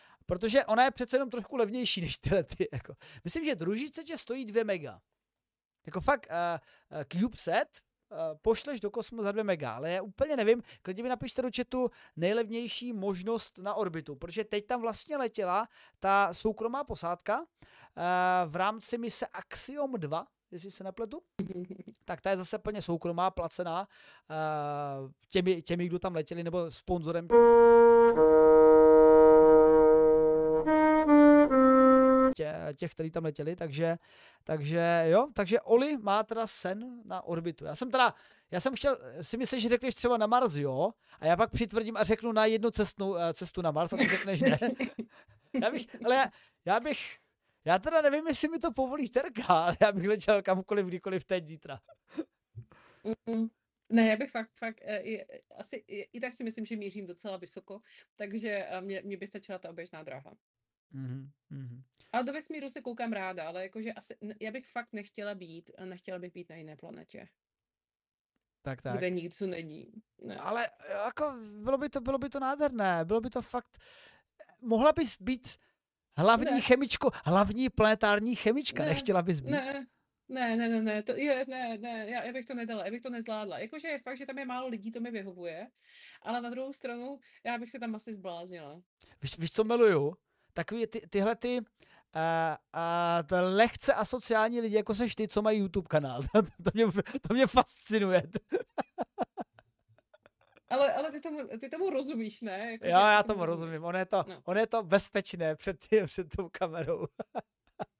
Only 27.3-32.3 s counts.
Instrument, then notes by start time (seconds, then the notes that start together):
bassoon
27.30 A#3
28.14 D#3
30.65 D#4
31.06 D4
31.48 C4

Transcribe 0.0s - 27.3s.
Protože ona je přece jenom trošku levnější než tyhle ty. Jako. Myslím, že družice tě stojí 2 mega. Jako fakt uh, uh, CubeSat pošleš do kosmu za 2 mega, ale já úplně nevím, klidně mi napište do chatu nejlevnější možnost na orbitu, protože teď tam vlastně letěla ta soukromá posádka uh, v rámci mise Axiom 2, jestli se nepletu, tak ta je zase plně soukromá, placená uh, těmi, těmi, kdo tam letěli, nebo sponzorem